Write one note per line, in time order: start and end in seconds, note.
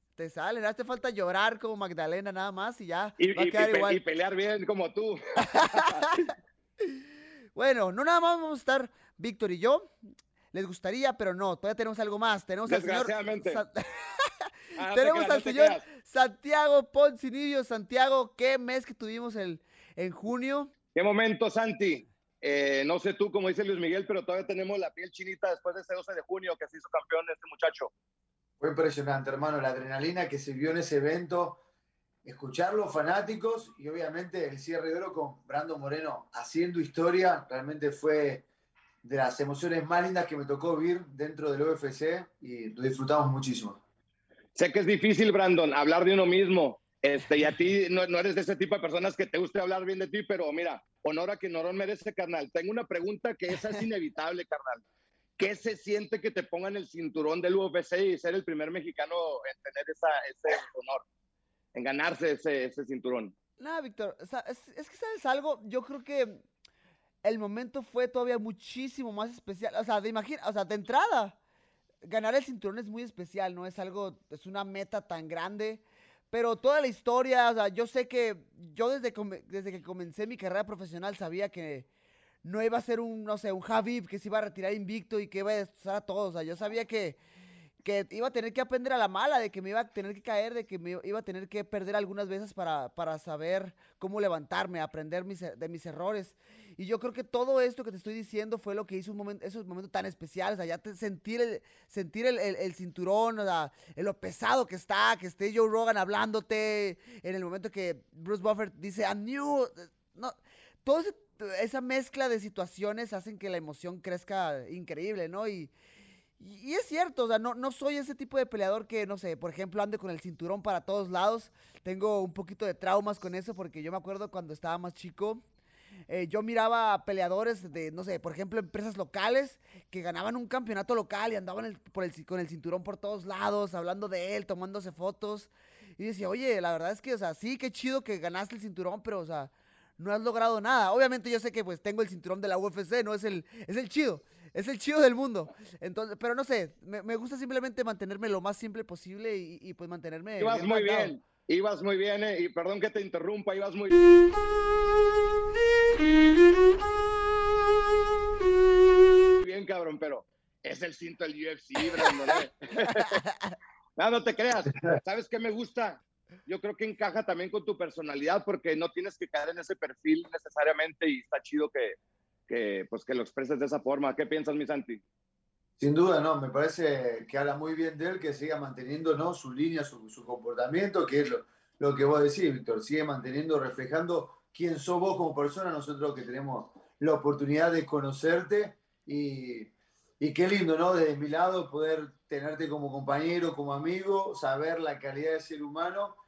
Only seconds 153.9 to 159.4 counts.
153.90 154.31 F4
154.33 155.55 G#4
155.55 155.96 A#4
155.98 156.36 D#4
156.36 156.53 F4
156.53 156.73 F#4
156.80 158.40 G#4
158.40 159.43 F#4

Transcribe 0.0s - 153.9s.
Te sale, no hace falta llorar como Magdalena nada más y ya Y, va a y- quedar y igual. y pelear bien como tú. Bueno, no nada más vamos a estar Víctor y yo. Les gustaría, pero no, todavía tenemos algo más. Tenemos al señor. Ah, no tenemos creas, al no señor creas. Santiago Poncinibio. Santiago, qué mes que tuvimos el, en junio. Qué momento, Santi. Eh, no sé tú, como dice Luis Miguel, pero todavía tenemos la piel chinita después de ese 12 de junio que se hizo campeón este muchacho. Fue impresionante, hermano, la adrenalina que se vio en ese evento, escuchar los fanáticos y obviamente el cierre de oro con Brando Moreno haciendo historia, realmente fue de las emociones más lindas que me tocó vivir dentro del UFC y lo disfrutamos muchísimo. Sé que es difícil, Brandon, hablar de uno mismo. Este, y a ti no, no eres de ese tipo de personas que te guste hablar bien de ti, pero mira, honor a quien honor merece, carnal. Tengo una pregunta que esa es inevitable, carnal. ¿Qué se siente que te pongan el cinturón del UFC y ser el primer mexicano en tener esa, ese honor, en ganarse ese, ese cinturón? Nada, Víctor, es, es que sabes algo, yo creo que el momento fue todavía muchísimo más especial. O sea, de imagina, o sea, de entrada, ganar el cinturón es muy especial, no es algo, es una meta tan grande. Pero toda la historia, o sea, yo sé que yo desde, desde que comencé mi carrera profesional sabía que no iba a ser un, no sé, un Javib que se iba a retirar invicto y que iba a destrozar a todos. O sea, yo sabía que, que iba a tener que aprender a la mala, de que me iba a tener que caer, de que me iba a tener que perder algunas veces para, para saber cómo levantarme, aprender mis de mis errores. Y yo creo que todo esto que te estoy diciendo fue lo que hizo un momento, esos momentos tan especiales, o te- sentir el, sentir el, el- el cinturón, o sea, lo pesado que está, que esté Joe Rogan hablándote, en el momento que Bruce Buffer dice, I knew, no, todo ese- esa mezcla de situaciones hacen que la emoción crezca increíble, ¿no? Y, y, es cierto, o sea, no, no soy ese tipo de peleador que, no sé, por ejemplo, ande con el cinturón para todos lados. Tengo un poquito de traumas con eso porque yo me acuerdo cuando estaba más chico. eh, yo miraba peleadores de, no sé, por ejemplo, empresas locales que ganaban un campeonato local y andaban por el con el cinturón por todos lados, hablando de él, tomándose fotos. Y decía, oye, la verdad es que, o sea, sí, qué chido que ganaste el cinturón, pero, o sea, no has logrado nada. Obviamente yo sé que pues tengo el cinturón de la UFC, no es el, es el chido, es el chido del mundo. Entonces, pero no sé, me, me gusta simplemente mantenerme lo más simple posible y, y, pues mantenerme. Ibas bien muy bien, ibas muy bien, eh, y perdón que te interrumpa, ibas muy